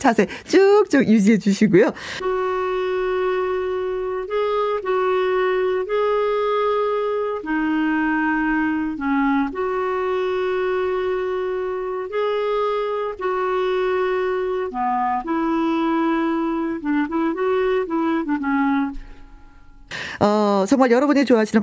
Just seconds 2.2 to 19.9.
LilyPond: \new Staff \with { instrumentName = "clarinet" } { \time 4/4 \tempo 4 = 115 fis'1 | gis'4 fis'2 gis'4~ | gis'2 dis'2~ | dis'4 cis'4 fis'2~ |
fis'2. gis'4~ | gis'4 fis'2. | b4 e'2. | d'8 e'8 fis'4 e'8. d'16 cis'4 | }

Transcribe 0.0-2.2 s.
자세 쭉쭉 유지해 주시고요.